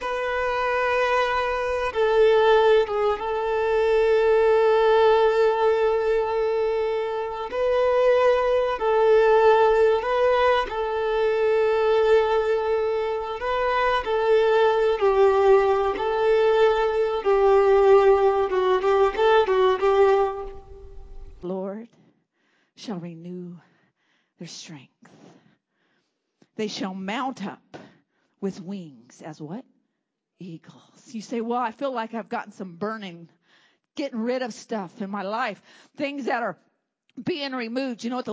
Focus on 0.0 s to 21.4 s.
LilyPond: \new Staff \with { instrumentName = "violin" } { \time 4/4 \tempo 4 = 94 b'2. a'4~ | a'8 gis'8 a'2.~ | a'2.~ a'8. b'16~ | b'4.~ b'16 a'2 b'16~ |
b'8. a'2.~ a'16~ | a'4 b'4 a'4. g'8~ | g'4 a'2 g'4~ | g'4 fis'8 g'8 a'8 fis'8 g'4 | }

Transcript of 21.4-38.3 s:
Lord shall renew their strength. They shall mount up with wings as what? Eagles. You say, well, I feel like I've gotten some burning, getting rid of stuff in my life, things that are being removed. You know what the